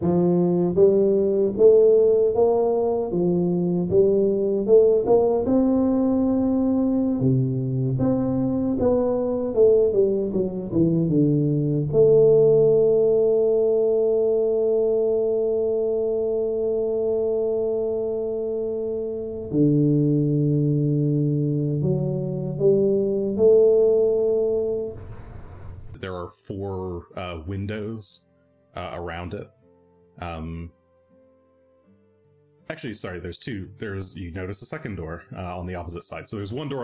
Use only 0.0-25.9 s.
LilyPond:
\new Staff \with { instrumentName = "tuba" } { \time 4/4 \tempo 4 = 77 f4 g4 a4 ais4 | f4 g4 a8 ais8 c'4~ | c'4~ c'16 c4 c'4 b8.~ | b16 a8 g8 fis8 e8 d4 a8.~ |
a1~ | a1~ | a4 d2. | fis4 g4 a2 | }